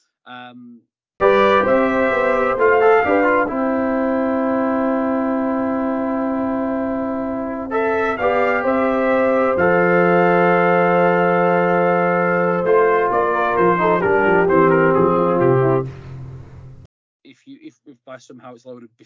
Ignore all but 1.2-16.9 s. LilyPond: <<
  \new Staff \with { instrumentName = "trumpet" } { \time 4/4 \tempo 4 = 131 d''4 e''2 f''4~ | f''4 g''2.~ | g''1~ | g''2~ g''16 e''4 f''8.~ |
f''16 e''2 f''4.~ f''16~ | f''1~ | f''4 c''4 d''4 c''4 | ais'4 c''8 ais'8 gis'4 g'4 | }
  \new Staff \with { instrumentName = "horn" } { \time 4/4 b'4 c''2. | b'4 c''2.~ | c''1~ | c''2.~ c''16 d''8.~ |
d''16 c''2.~ c''8.~ | c''1~ | c''2~ c''8 ais'4 a'8 | g'2~ g'8 f'4 e'8 | }
  \new Staff \with { instrumentName = "trombone" } { \time 4/4 g'2. f'8 a'8 | g'8 f'8 e'2.~ | e'1~ | e'2~ e'16 a'4 g'8.~ |
g'2~ g'16 a'4.~ a'16~ | a'1~ | a'4 f'2~ f'8 dis'8 | d'4 c'2. | }
  \new Staff \with { instrumentName = "tuba" } { \time 4/4 g4 c'4 b4 a4 | d'4 c'2.~ | c'1~ | c'2.~ c'16 b8.~ |
b16 c'2 f4.~ f16~ | f1~ | f4 a4 ais4 f4 | g8 f8 e4 f4 c4 | }
>>